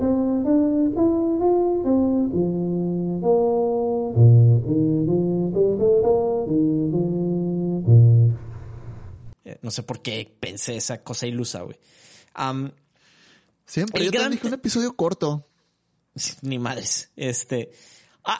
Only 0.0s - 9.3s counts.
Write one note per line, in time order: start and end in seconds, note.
0.00 0.44 C4
0.44 0.90 D4
0.96 1.40 E4
1.40 1.84 F4
1.84 2.30 C4
2.33 3.22 F3
3.22 4.14 A#3
4.15 4.61 A#2
4.66 5.06 D#3
5.06 5.52 F3
5.54 5.77 G3
5.79 6.02 A3
6.03 6.46 A#3
6.46 6.91 D#3
6.91 7.84 F3
7.86 8.32 A#2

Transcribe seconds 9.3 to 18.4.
Eh, no sé por qué pensé esa cosa ilusa, güey. Siempre. Yo gran también dije un episodio corto. ni madres. Este,